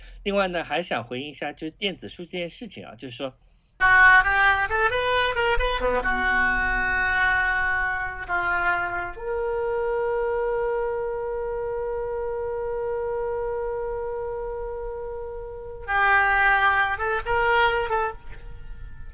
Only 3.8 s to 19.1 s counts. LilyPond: \new Staff \with { instrumentName = "oboe" } { \time 4/4 \tempo 4 = 134 fis'4 g'4 a'8 b'4 ais'8 | b'8 b8 fis'2.~ | fis'2 f'2 | ais'1~ |
ais'1~ | ais'1~ | ais'2. g'4~ | g'4. a'8 ais'4. a'8 | }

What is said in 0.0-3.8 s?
另外呢，还想回应一下，就是电子书这件事情啊，就是说